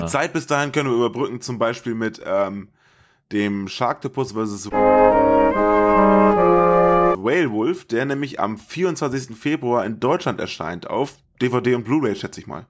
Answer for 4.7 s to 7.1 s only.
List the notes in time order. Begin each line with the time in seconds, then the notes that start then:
4.72 G#2 C4 D#4 G#4
5.11 C#4 A#4
5.50 G#3 D#4 G#4 C5
5.94 G3
6.35 F3 F4 D5